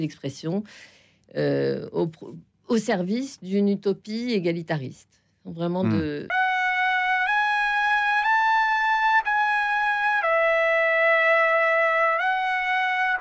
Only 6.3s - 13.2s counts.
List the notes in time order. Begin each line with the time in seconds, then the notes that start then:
6.30 F#5
7.27 G#5
8.24 A5
9.24 G#5
10.22 E5
12.19 F#5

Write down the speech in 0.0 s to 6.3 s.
d'expression euh, au, service d'une utopie égalitariste. Vraiment de...